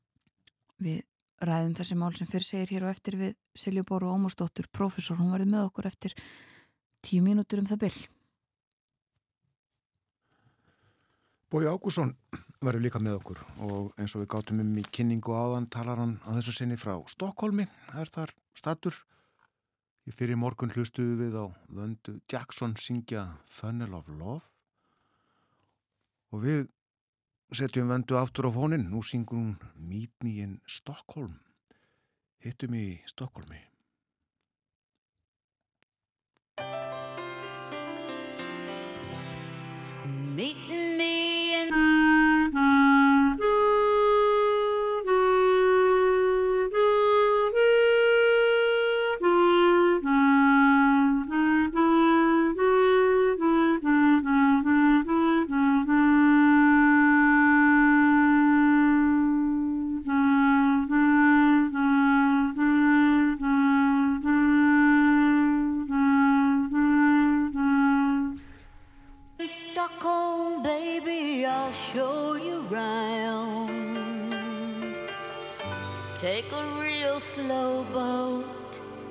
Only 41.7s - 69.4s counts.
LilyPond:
\new Staff \with { instrumentName = "clarinet" } { \time 4/4 \tempo 4 = 72 dis'4 cis'4 gis'2 | fis'2 gis'4 ais'4~ | ais'4 f'4 cis'4. dis'8 | e'4 fis'4 e'8 d'8 cis'8 d'8 |
e'8 cis'8 d'2.~ | d'2 cis'4 d'4 | cis'4 d'4 cis'4 d'4~ | d'4 cis'4 d'4 cis'4 | }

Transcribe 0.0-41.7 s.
Við ræðum þessi mál sem fyrir segir hér og eftir við Siljubóru Ómarsdóttur, profesor, hún verði með okkur eftir tíu mínútur um það byll Bói Ágússon verður líka með okkur og eins og við gáttum um í kynningu áðan talar hann á þessu sinni frá Stokkólmi, það er þar statur í fyrir morgun hlustuðu við á vöndu Jackson syngja Funnel of Love. Og við setjum vöndu aftur á fónin, nú syngur hún Meet Me in Stockholm. Hittum í Stokkólmi Meet me